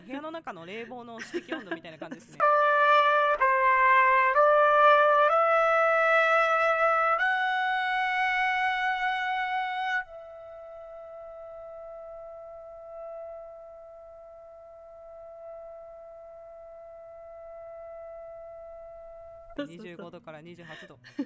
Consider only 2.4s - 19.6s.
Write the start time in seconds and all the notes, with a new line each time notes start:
2.40 D5
3.40 C5
4.34 D5
5.29 E5
7.19 F#5
10.04 E5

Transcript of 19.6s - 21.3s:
そうそうそう。25度から28度。